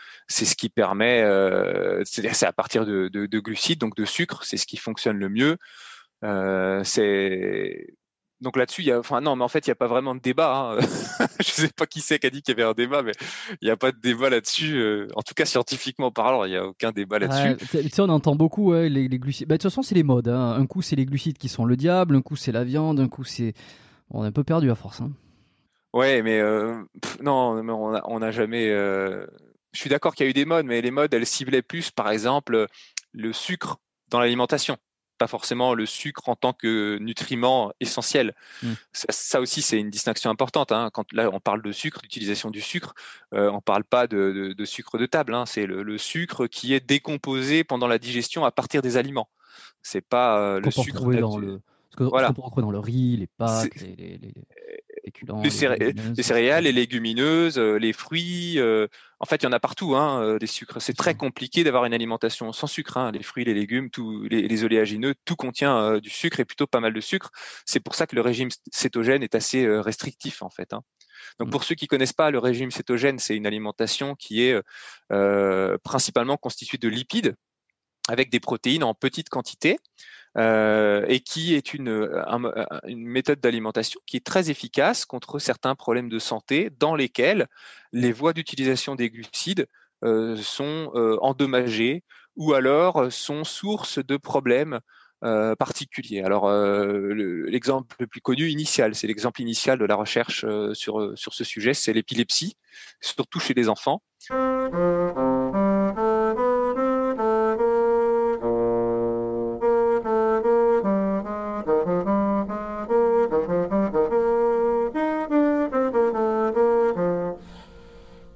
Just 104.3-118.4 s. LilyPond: \new Staff \with { instrumentName = "bassoon" } { \time 4/4 \tempo 4 = 147 c'4 f4 c4 g4 | a4 b4 c'4 a4 | ais2 ais,2~ | ais,4 ais4 a4 ais4 |
g4 gis4 dis8 f8 g4 | gis4 ais4 dis8 f8 g8 dis8 | ais2 dis'4 d'4 | c'8 ais8 a4 ais4 f4 | }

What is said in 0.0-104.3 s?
c'est ce qui permet, c'est à partir de, de, de, glucides, donc de sucre, c'est ce qui fonctionne le mieux. Euh, c'est donc là-dessus, il y a, enfin non, mais en fait, il n'y a pas vraiment de débat. Hein. je sais pas qui c'est qui a dit qu'il y avait un débat, mais il n'y a pas de débat là-dessus. Euh, en tout cas, scientifiquement parlant, il n'y a aucun débat là-dessus. tu sais, on entend beaucoup ouais, les, les, glucides. Bah, de toute façon, c'est les modes. Hein. Un coup, c'est les glucides qui sont le diable. Un coup, c'est la viande. Un coup, c'est. On est un peu perdu à force. Hein. Ouais, mais euh, non, mais on n'a on a jamais. Euh... Je suis d'accord qu'il y a eu des modes, mais les modes, elles ciblaient plus, par exemple, le sucre dans l'alimentation pas forcément le sucre en tant que nutriment essentiel. Mm. Ça, aussi, c'est une distinction importante. Hein. Quand là, on parle de sucre, l'utilisation du sucre, euh, on parle pas de, de, sucre de table. Hein. C'est le, sucre qui est décomposé pendant la digestion à partir des aliments. C'est pas euh, le sucre dans le ce voilà. peut retrouver dans le riz, les pâtes, les, les, les, les, céréales, les légumineuses, euh, les fruits. Euh, en fait, il y en a partout, hein, euh, des sucres. C'est très compliqué d'avoir une alimentation sans sucre. Hein. Les fruits, les légumes, tous les, oléagineux, tout contient du sucre et plutôt pas mal de sucre. C'est pour ça que le régime cétogène est assez restrictif, en fait. Hein. Donc, mm. pour ceux qui connaissent pas, le régime cétogène, c'est une alimentation qui est principalement constituée de lipides avec des protéines en petite quantité euh, et qui est une, une méthode d'alimentation qui est très efficace contre certains problèmes de santé dans lesquels les voies d'utilisation des glucides euh, sont euh, endommagées ou alors sont source de problèmes euh, particuliers. Alors l'exemple le, plus connu initial, c'est l'exemple initial de la recherche sur ce sujet, c'est l'épilepsie, surtout chez les enfants.